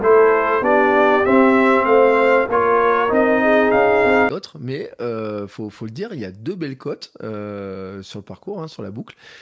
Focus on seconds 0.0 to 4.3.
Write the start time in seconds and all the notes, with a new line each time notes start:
0.00 A3 E4 A4 C5
0.61 B3 D4 G4 D5
1.24 C4 E5
1.84 A3 C5 F5
2.48 A#3 F4 A#4 C#5
3.08 C4 D#4 D#5
3.42 G#4
3.70 C#4 F5
4.04 C4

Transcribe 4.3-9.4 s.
autres. Mais euh, faut, faut le dire, il y a deux belles côtes sur le parcours, hein, sur la boucle.